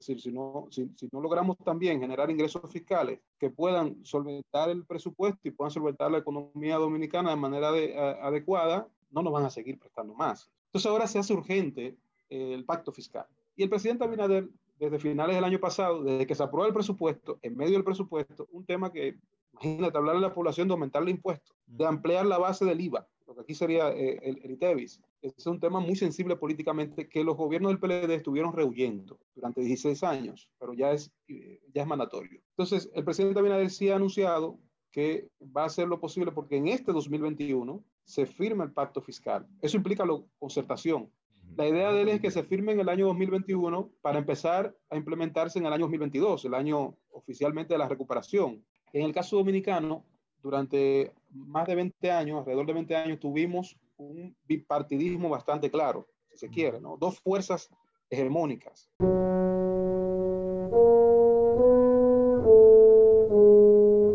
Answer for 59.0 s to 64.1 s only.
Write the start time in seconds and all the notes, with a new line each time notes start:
59.00 F#3
60.71 A#3
61.56 B3
62.42 A3
63.28 G#3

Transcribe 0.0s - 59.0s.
Es decir, si no, si, no logramos también generar ingresos fiscales que puedan solventar el presupuesto y puedan solventar la economía dominicana de manera adecuada, no nos van a seguir prestando más. Entonces ahora se hace urgente el pacto fiscal. Y el presidente Abinader desde finales del año pasado, desde que se aprobó el presupuesto, en medio del presupuesto, un tema que, imagínate, hablar a la población de aumentarle impuestos, de ampliar la base del IVA, lo que aquí sería eh, el, el ITEVIS. Es un tema muy sensible políticamente que los gobiernos del PLD estuvieron rehuyendo durante 16 años, pero ya es, ya es mandatorio. Entonces, el presidente Abinader sí ha anunciado que va a hacer lo posible porque en este 2021 se firma el pacto fiscal. Eso implica la concertación, la idea de él es que se firme en el año 2021 para empezar a implementarse en el año 2022, el año oficialmente de la recuperación. En el caso dominicano, durante más de 20 años, alrededor de 20 años, tuvimos un bipartidismo bastante claro, si se quiere, ¿no? Dos fuerzas hegemónicas.